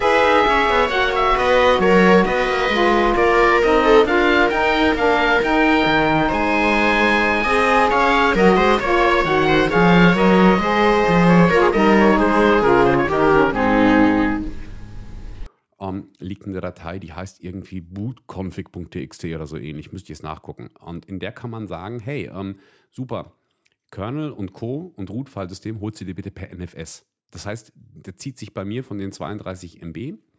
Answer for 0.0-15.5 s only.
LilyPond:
<<
  \new Staff \with { instrumentName = "oboe" } { \time 4/4 \tempo 4 = 133 e''2 fis''8 e''8 dis''4 | cis''4 dis''2 d''4 | dis''4 f''4 g''4 f''4 | g''2 gis''2~ |
gis''4. f''4 dis''4 cis''8~ | cis''8 fis''4 f''4 dis''4.~ | dis''4 cis''4 dis''8 cis''8 c''4 | ais'8 c''16 cis''16 ais'4 gis'2 | }
  \new Staff \with { instrumentName = "viola" } { \time 4/4 b'4 cis''2 b'4 | ais'4 b'2 ais'4~ | ais'8 a'8 ais'2.~ | ais'2 c''2~ |
c''8 dis''4 cis''4 ais'8 c''8 cis''8~ | cis''4 c''8 cis''2 c''8~ | c''4. ais'16 gis'16 ais'4 gis'4~ | gis'4 g'4 dis'2 | }
  \new Staff \with { instrumentName = "saxophone" } { \time 4/4 gis'2 fis'2~ | fis'2 f'2 | dis'4 f'4 dis'4 d'4 | dis'1~ |
dis'8 gis'2 fis'4 f'8~ | f'8 fis'4 gis'4 ais'4 gis'8~ | gis'4. f'8 dis'2 | f'4 dis'8 cis'8 c'2 | }
  \new Staff \with { instrumentName = "cello" } { \time 4/4 e'8 dis'8 cis'8 b8 ais4 b4 | fis4 b8 ais8 gis4 ais4 | c'4 d'4 dis'4 ais4 | dis'4 dis4 gis2~ |
gis8 c'4 cis'4 fis8 gis8 ais8~ | ais8 dis4 f4 fis4 gis8~ | gis8 f4 ais8 g4 gis4 | cis4 dis4 gis,2 | }
>>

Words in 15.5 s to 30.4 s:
ähm, liegt eine Datei, die heißt irgendwie bootconfig.txt oder so ähnlich, müsst ihr es nachgucken. Und in der kann man sagen, hey, ähm, super, Kernel und Co. und Root-File-System holt sie dir bitte per NFS. Das heißt, der zieht sich bei mir von den 32 MB